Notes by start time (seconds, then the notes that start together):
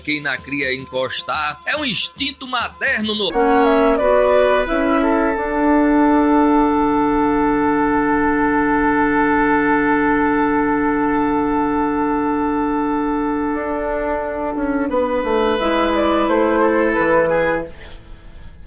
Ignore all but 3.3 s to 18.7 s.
3.30 A#3 C#4 C#5 F#5
3.64 E5
3.97 B3 F#4 B4 D5
4.65 C#4 E4 E5
5.02 A4
5.35 D4 F#5
6.71 D3
13.53 D4
14.55 C#4
14.89 B3 B4
15.23 A3
15.58 G#3 E4 E5
15.94 D5
16.27 A3 C5
16.61 A4
16.93 E3 B4
17.28 G#4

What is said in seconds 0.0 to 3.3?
quem na cria encostar, é um instinto materno no